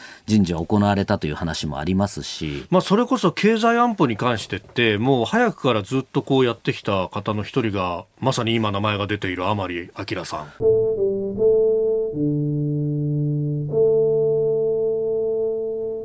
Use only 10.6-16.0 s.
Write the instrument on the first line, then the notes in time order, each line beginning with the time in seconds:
tuba
10.60 A3
10.96 G3
11.37 A3
12.13 D3
13.71 A3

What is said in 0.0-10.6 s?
人事は行われたという話もありますし、まあ、それこそ経済安保に関してって、もう早くからずっとこうやってきた方の一人が、まさに今、名前が出ている甘利明さん。